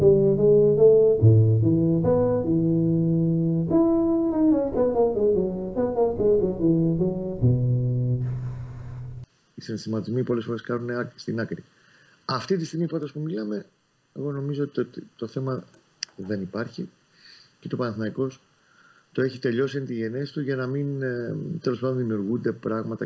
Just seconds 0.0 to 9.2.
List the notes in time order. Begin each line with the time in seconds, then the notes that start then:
0.00 G3
0.36 G#3
0.77 A3
1.20 A2
1.62 E3
2.04 B3
2.43 E3
3.70 E4
4.31 D#4
4.51 C#4
4.75 B3
4.94 A#3
5.15 G#3
5.34 F#3
5.76 B3
5.95 A#3
6.18 G#3
6.40 F#3
6.59 E3
6.98 F#3
7.41 B2